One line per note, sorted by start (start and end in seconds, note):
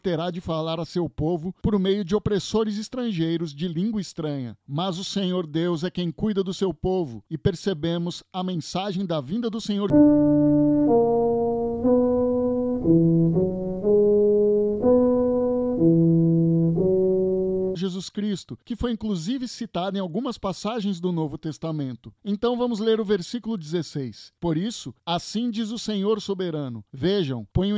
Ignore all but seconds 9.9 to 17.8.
9.90 10.87 D4
10.87 11.83 A#3
11.83 12.81 B3
12.84 13.33 E3
13.34 13.82 F#3
13.82 14.80 G#3
14.82 15.77 B3
15.77 16.75 E3
16.78 17.75 F#3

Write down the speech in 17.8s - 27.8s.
Jesus Cristo, que foi inclusive citada em algumas passagens do Novo Testamento. Então vamos ler o versículo 16. Por isso, assim diz o Senhor soberano: Vejam, Ponho